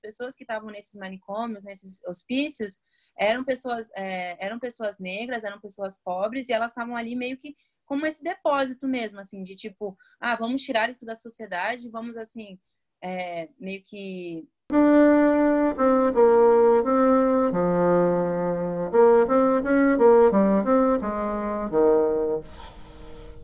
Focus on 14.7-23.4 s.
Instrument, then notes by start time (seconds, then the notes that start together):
bassoon
14.70 D4
15.77 C4
16.14 A#3
16.83 C4
17.52 F3
18.91 A#3
19.27 C4
19.63 C#4
19.98 A#3
20.31 G3
20.64 C4
21.01 G#3
21.70 D#3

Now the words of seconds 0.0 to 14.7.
pessoas que estavam nesses manicômios, nesses hospícios, eram pessoas, é, eram pessoas negras, eram pessoas pobres, e elas estavam ali meio que como esse depósito mesmo, assim, de tipo, ah, vamos tirar isso da sociedade, vamos, assim, é, meio que